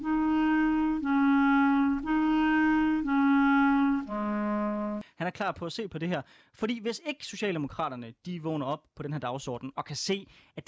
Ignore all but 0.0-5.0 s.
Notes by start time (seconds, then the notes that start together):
0.00 D#4
1.00 C#4
2.02 D#4
3.02 C#4
4.04 G#3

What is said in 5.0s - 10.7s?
Han er klar på at se på det her. Fordi hvis ikke Socialdemokraterne, de vågner op på den her dagsorden og kan se, at